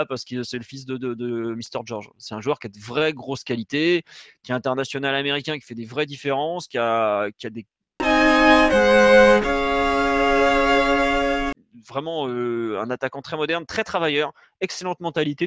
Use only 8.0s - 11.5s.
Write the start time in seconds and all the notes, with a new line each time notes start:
8.00 C4 D#4 D#5 G#5
8.69 G#3 G#4 C5 F#5
9.43 C#4 C#5 F5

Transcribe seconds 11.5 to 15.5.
vraiment euh, un attaquant très moderne, très travailleur, excellente mentalité.